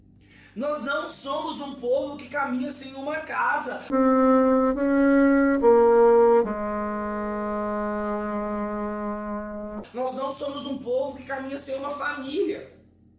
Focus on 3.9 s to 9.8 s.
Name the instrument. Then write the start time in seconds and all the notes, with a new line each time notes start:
bassoon
3.90 C4
4.75 C#4
5.61 A#3
6.44 G#3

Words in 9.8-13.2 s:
Nós não somos um povo que caminha sem uma família.